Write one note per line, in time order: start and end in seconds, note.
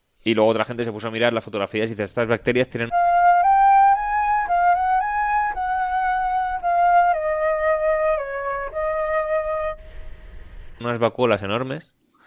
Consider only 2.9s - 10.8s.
2.90 3.42 F5
3.42 3.94 G5
3.94 4.47 G#5
4.48 4.74 F5
4.74 5.00 F#5
5.00 5.53 G#5
5.54 6.60 F#5
6.61 7.13 F5
7.13 8.17 D#5
8.17 8.70 C#5
8.71 9.77 D#5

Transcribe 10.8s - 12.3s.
unas vacuolas enormes